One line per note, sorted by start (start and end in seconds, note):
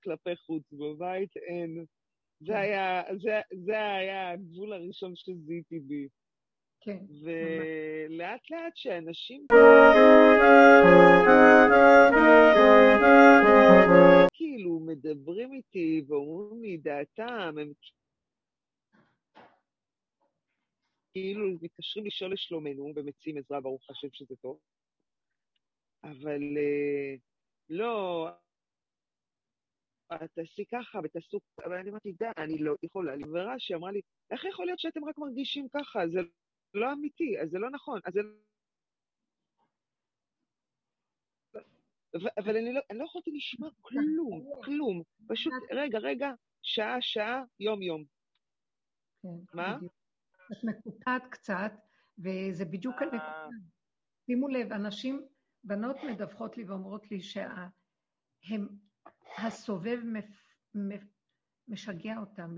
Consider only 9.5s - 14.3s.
9.50 9.93 A#3
9.50 9.94 C#4
9.50 9.94 A#4
9.50 10.40 D#5
9.93 10.36 C4
9.93 10.36 D#4
9.93 12.11 G#4
10.36 11.23 C#4
10.36 10.80 C#4
10.36 10.83 F5
10.82 11.24 F3
10.82 11.25 G#5
11.24 11.67 C4
11.24 11.67 D#4
11.24 11.68 F#5
11.67 12.11 C#4
11.67 12.12 C#4
11.67 12.12 F5
12.11 12.55 A#3
12.11 12.55 D#4
12.11 12.54 A#4
12.11 12.99 D#5
12.54 12.99 G#3
12.54 12.98 C4
12.54 14.28 G#4
12.99 13.42 C#4
12.99 13.43 C#4
12.99 13.42 F5
13.42 13.63 G#3
13.42 13.84 C4
13.42 13.86 D#5
13.68 13.86 F#3
13.84 14.29 F3
13.84 14.28 C#4
13.84 14.29 C#5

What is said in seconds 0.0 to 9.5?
כלפי חוץ, בבית אין. זה היה, זה, זה היה הגבול הראשון שזיהיתי בי. כן. ולאט לאט שאנשים